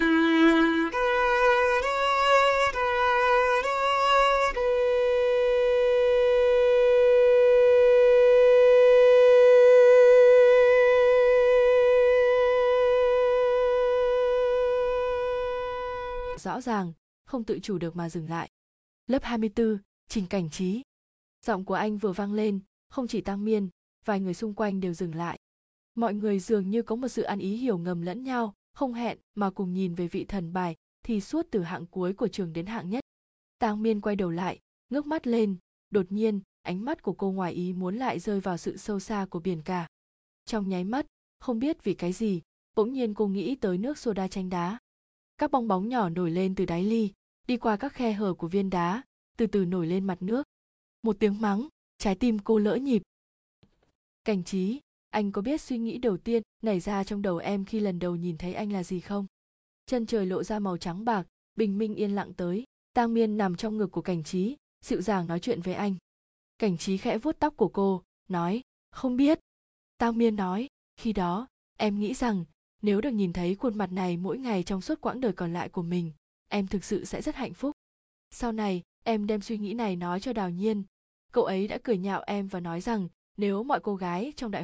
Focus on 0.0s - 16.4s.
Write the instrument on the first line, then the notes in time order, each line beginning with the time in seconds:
violin
0.00 E4
0.91 B4
1.81 C#5
2.73 B4
3.63 C#5
4.55 B4